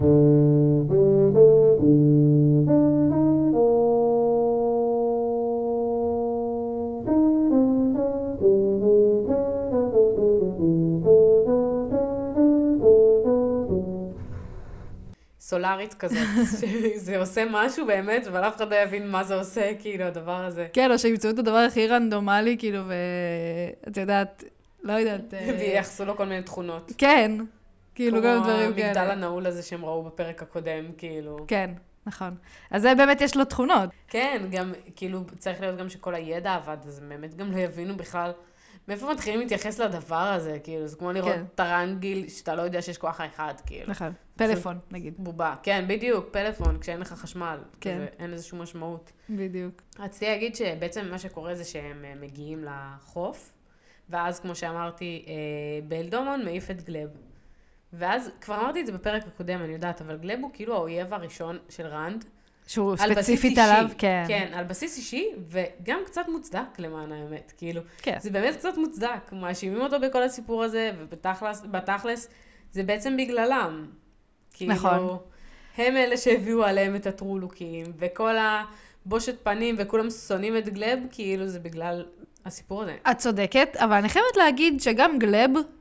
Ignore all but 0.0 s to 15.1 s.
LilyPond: \new Staff \with { instrumentName = "tuba" } { \time 4/4 \tempo 4 = 136 d2 g4 a4 | d2 d'4 dis'4 | ais1~ | ais1 |
dis'4 c'4 cis'4 g4 | gis4 cis'4 b8 a8 gis8 fis8 | e4 a4 b4 cis'4 | d'4 a4 b4 fis4 | }